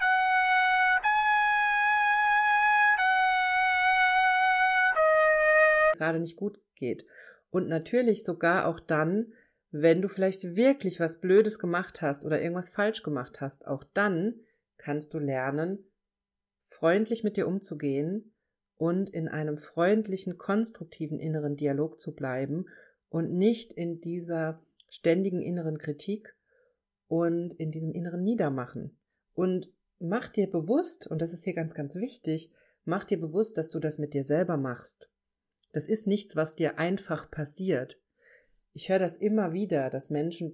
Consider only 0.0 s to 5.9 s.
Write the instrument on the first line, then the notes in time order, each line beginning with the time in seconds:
trumpet
0.00 F#5
1.03 G#5
2.97 F#5
4.95 D#5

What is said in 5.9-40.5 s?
gerade nicht gut geht. Und natürlich sogar auch dann, wenn du vielleicht wirklich was Blödes gemacht hast oder irgendwas falsch gemacht hast, auch dann kannst du lernen, freundlich mit dir umzugehen und in einem freundlichen, konstruktiven inneren Dialog zu bleiben und nicht in dieser ständigen inneren Kritik und in diesem inneren Niedermachen. Und mach dir bewusst, und das ist hier ganz, ganz wichtig, mach dir bewusst, dass du das mit dir selber machst. Das ist nichts, was dir einfach passiert. Ich höre das immer wieder, dass Menschen